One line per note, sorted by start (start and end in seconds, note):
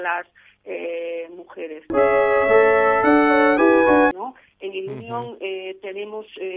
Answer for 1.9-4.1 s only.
1.90 2.47 C#4
1.90 2.48 G#4
1.90 3.00 C#5
1.90 3.03 E5
2.47 3.02 A3
2.47 3.57 A4
3.03 3.58 D4
3.03 3.29 D5
3.03 3.57 F#5
3.29 3.56 C#5
3.56 3.85 E4
3.56 3.84 G4
3.56 4.11 B4
3.56 4.11 G#5
3.86 4.11 D4
3.86 4.11 F#4